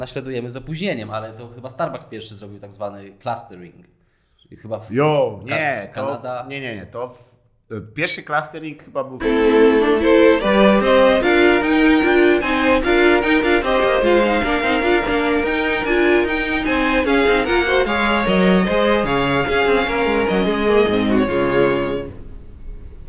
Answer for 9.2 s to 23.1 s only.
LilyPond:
<<
  \new Staff \with { instrumentName = "violin" } { \time 4/4 \tempo 4 = 149 a'2 c''4 d''4 | dis''4 f''4 g''2 | gis''4 f''4 g''8 f''8 dis''4 | f''2.~ f''8 g''8~ |
g''8 gis''4 g''4 gis''4 f''8~ | f''8 fis''4 f''4 dis''4.~ | dis''8 f''2. dis''8~ | dis''4.~ dis''16 cis''2~ cis''16 | }
  \new Staff \with { instrumentName = "violin" } { \time 4/4 e'2 a'4 b'4 | c''4 ais'2. | c''4 ais'2 c''4~ | c''4 ais'2.~ |
ais'2~ ais'8 c''4 gis'8~ | gis'8 ais'8 c''8 cis''2 c''8~ | c''8 cis''4 gis'4 ais'4. | gis'4. fis'8 f'2 | }
  \new Staff \with { instrumentName = "viola" } { \time 4/4 c'4. d'8 e'4 g'4~ | g'4 f'4 dis'4 f'4 | dis'4 f'4 dis'8 f'8 g'4 | f'8 dis'8 d'8 dis'8 f'8 d'4 dis'8~ |
dis'8 f'4 dis'2 cis'8 | dis'8 f'8 fis'8 gis'4 ais'4 gis'8~ | gis'4. cis'2~ cis'8~ | cis'8 ais8 c'4 gis2 | }
  \new Staff \with { instrumentName = "cello" } { \time 4/4 a2. g4 | c'4 d'4 dis'4 d'4 | c'4 d'4 dis'8 d'8 c'8 ais8 | gis4 ais8 c'8 d'8 ais4 dis'8~ |
dis'8 d'4 dis'4 c'4 cis'8 | c'8 ais4 gis4 fis4 gis8~ | gis8 cis4 cis'8 c'8 ais8 gis8 fis8 | gis4 gis,4 cis2 | }
>>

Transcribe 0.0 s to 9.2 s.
naśladujemy z opóźnieniem, ale to chyba Starbucks pierwszy zrobił tak zwany clustering. Chyba w, Jo, nie, Ka- to, Kanada. nie, nie, nie, to w, e, pierwszy clustering chyba był